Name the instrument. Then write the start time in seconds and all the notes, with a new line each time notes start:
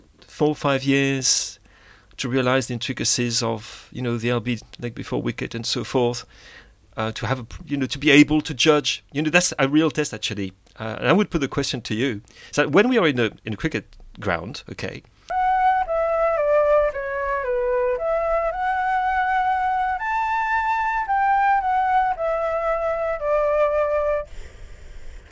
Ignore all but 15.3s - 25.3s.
flute
15.30 F#5
15.86 E5
16.37 D5
16.93 C#5
17.44 B4
17.97 E5
18.51 F#5
19.99 A5
21.07 G5
21.60 F#5
22.16 E5
23.19 D5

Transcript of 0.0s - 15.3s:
four or five years to realize the intricacies of you know the LB leg before wicket and so forth. Uh, to have a, you know to be able to judge you know that's a real test actually uh, and I would put the question to you. So when we are in a in a cricket ground okay